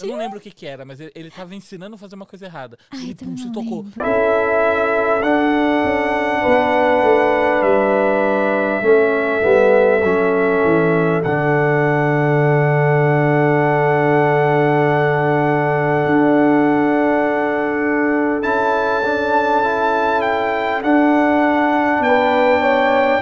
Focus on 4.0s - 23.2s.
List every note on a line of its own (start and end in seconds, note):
4.00 5.23 C#4
4.00 5.20 E4
4.00 6.41 A4
4.00 5.22 E5
5.22 5.83 D4
5.22 8.82 D4
5.22 7.62 F#5
5.83 6.44 C#4
6.41 7.02 B3
6.41 8.81 B4
7.02 7.62 A3
7.62 8.82 G3
7.62 11.22 E5
8.82 9.42 A3
8.82 9.41 C#4
8.82 22.05 A4
9.41 10.02 G3
9.41 10.00 B3
10.02 10.62 F#3
10.02 11.24 C#4
10.64 11.24 E3
11.23 16.05 D3
11.23 18.42 D4
11.23 18.42 F#5
16.05 18.44 D4
18.42 20.82 C#4
18.42 19.02 E4
18.42 20.21 A5
19.04 19.62 D4
19.62 20.82 E4
20.21 20.81 G5
20.82 22.00 D4
20.82 23.21 D4
20.82 22.03 F#5
22.00 23.20 B3
22.00 22.61 B4
22.00 23.21 G5
22.61 23.21 C#5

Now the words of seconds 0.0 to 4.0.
Eu não lembro o que que era, mas ele, ele tava ensinando a fazer uma coisa errada. Ai, ele também pum, se não tocou.